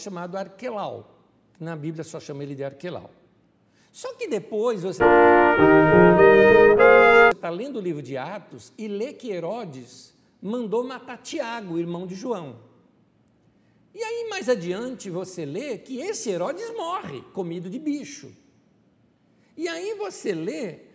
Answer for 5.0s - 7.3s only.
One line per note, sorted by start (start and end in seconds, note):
5.00 5.57 A#3
5.00 5.57 D4
5.00 5.56 F4
5.00 6.16 A#4
5.57 5.87 D#3
5.57 6.76 D#4
5.57 5.87 G4
5.88 6.16 F3
5.88 6.15 G#4
6.15 6.46 G3
6.15 6.74 A#4
6.15 6.75 D#5
6.49 6.76 G#3
6.76 7.31 A#3
6.76 7.31 G#4
6.76 7.05 C5
6.76 7.31 F5
7.05 7.31 A#4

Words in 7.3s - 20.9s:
está lendo o livro de Atos e lê que Herodes mandou matar Tiago, irmão de João. E aí, mais adiante, você lê que esse Herodes morre, comido de bicho. E aí você lê